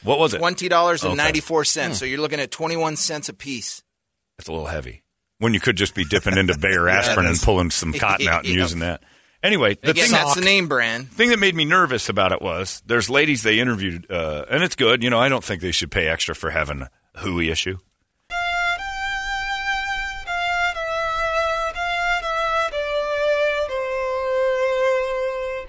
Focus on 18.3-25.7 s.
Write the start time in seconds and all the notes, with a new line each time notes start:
18.30 F5
18.78 G5
20.26 F5
20.74 E5
21.74 F5
22.22 E5
22.71 D5
23.68 C5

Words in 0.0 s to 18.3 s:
What was it? Twenty dollars and Okay. ninety four cents. So you're looking at twenty one cents a piece. That's a little heavy. When you could just be dipping into Bayer aspirin and pulling some cotton out and Yeah. using that. Anyway, the Again, thing that's the name brand. thing that made me nervous about it was there's ladies they interviewed, uh, and it's good. You know, I don't think they should pay extra for having a hooey issue.